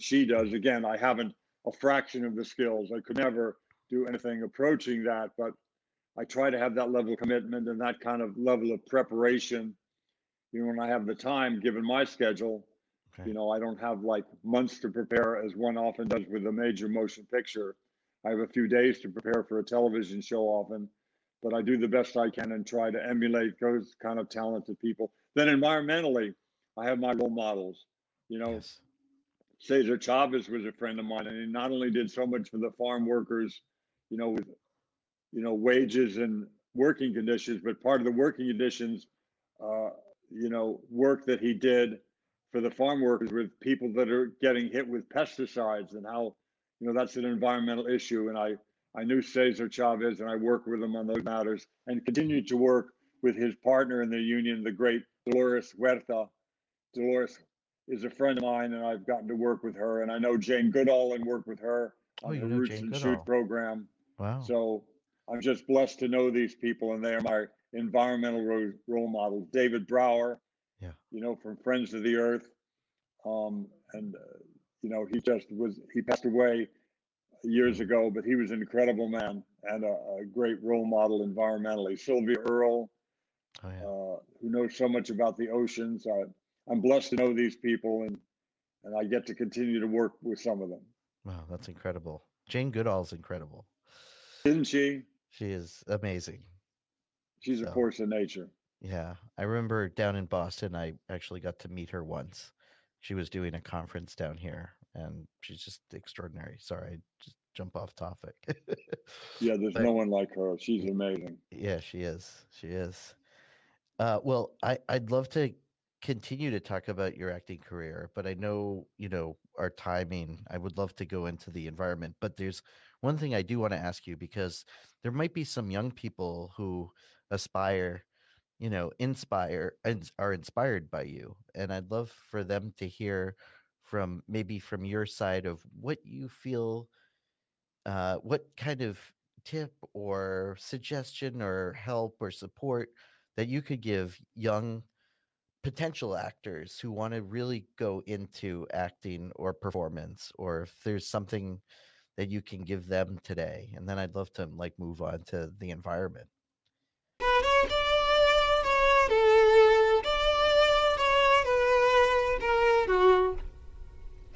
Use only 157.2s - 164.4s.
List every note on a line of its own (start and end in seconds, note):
157.20 157.43 B4
157.43 157.66 C#5
157.69 158.63 D5
158.63 159.09 C#5
159.09 160.03 A4
160.03 160.97 D5
160.97 161.44 C#5
161.44 162.38 B4
162.40 162.87 A#4
162.87 163.34 F#4